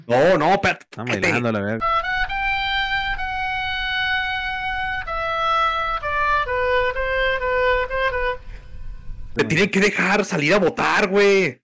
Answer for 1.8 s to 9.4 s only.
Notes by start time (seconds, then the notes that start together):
1.80 E5
2.03 F#5
2.28 G5
3.17 F#5
5.06 E5
6.01 D5
6.46 B4
6.94 C5
7.40 B4
7.89 C5
8.11 B4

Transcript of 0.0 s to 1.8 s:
No, no, espérate. Te- la verga.